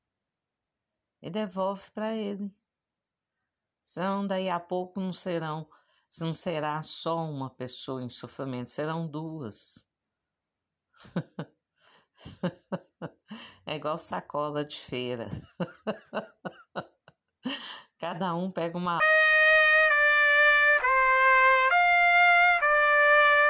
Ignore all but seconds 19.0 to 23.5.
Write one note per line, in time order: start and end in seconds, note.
19.00 19.90 D#5
19.90 20.79 D5
20.82 21.70 C5
21.70 22.59 F5
22.61 23.50 D5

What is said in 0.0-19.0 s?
e devolve para ele. Senão, daí a pouco não serão, não será só uma pessoa em sofrimento, serão duas. é igual sacola de feira. Cada um pega uma